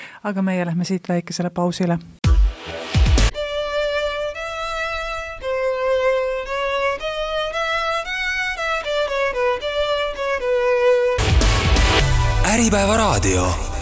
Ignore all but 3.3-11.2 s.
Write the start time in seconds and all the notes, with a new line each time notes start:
3.34 D5
4.34 E5
5.41 C5
6.45 C#5
7.00 D#5
7.52 E5
8.04 F#5
8.56 E5
8.84 D5
9.08 C#5
9.33 B4
9.61 D5
10.16 C#5
10.40 B4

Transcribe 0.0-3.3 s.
aga meie lähme siit väikesele pausile.